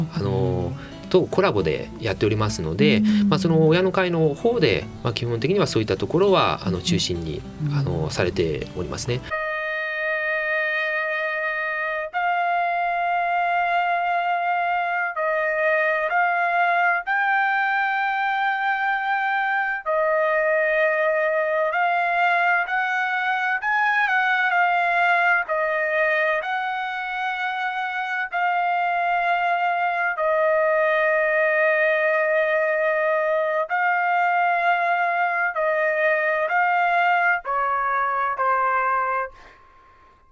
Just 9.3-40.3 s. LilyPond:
\new Staff \with { instrumentName = "trumpet" } { \time 4/4 \tempo 4 = 64 dis''2. f''4~ | f''2~ f''16 dis''4 f''8.~ | f''16 g''2. dis''8.~ | dis''4~ dis''16 f''4 fis''4 gis''8 fis''16~ |
fis''16 f''4 dis''4 fis''4.~ fis''16~ | fis''16 f''2 dis''4.~ dis''16~ | dis''2 f''2 | dis''4 f''4 cis''4 c''4 | }